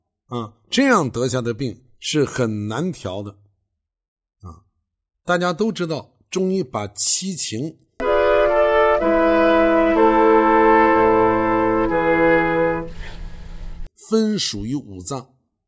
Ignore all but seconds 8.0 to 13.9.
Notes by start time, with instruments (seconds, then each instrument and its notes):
8.00 bassoon F4, clarinet G#4, oboe B4, flute D5
8.49 oboe A4, clarinet A4
8.99 bassoon G#3, clarinet E4, oboe B4, flute E5
9.93 bassoon A3, oboe A4, flute C5
10.93 bassoon A2
11.89 bassoon E3, oboe G#4, flute B4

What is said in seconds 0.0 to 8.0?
啊，这样得下的病是很难调的，啊，大家都知道，中医把七情